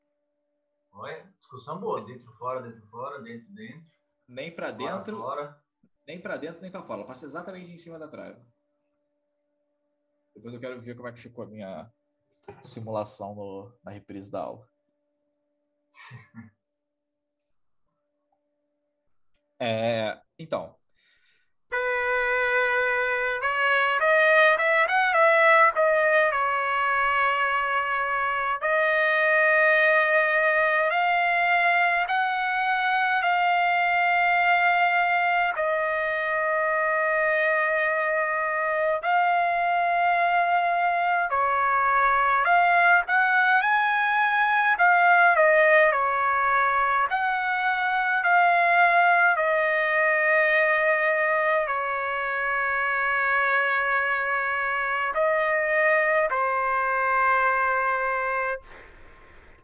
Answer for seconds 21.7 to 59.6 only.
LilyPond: \new Staff \with { instrumentName = "trumpet" } { \time 4/4 \tempo 4 = 52 b'4. cis''8 dis''8 e''16 fis''16 e''8 dis''8 | cis''2 dis''2 | f''4 fis''4 f''2 | dis''2. f''4~ |
f''4 cis''4 f''8 fis''8 gis''4 | f''8 dis''8 cis''4 fis''4 f''4 | dis''2 cis''2~ | cis''4 dis''4 c''2 | }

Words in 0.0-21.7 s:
Olha, discussão boa. Dentro, fora, dentro, fora, dentro, dentro. Nem para dentro. Fora nem para dentro nem para fora. Ela passa exatamente em cima da trave. Depois eu quero ver como é que ficou a minha simulação no, na reprise da aula. É, então,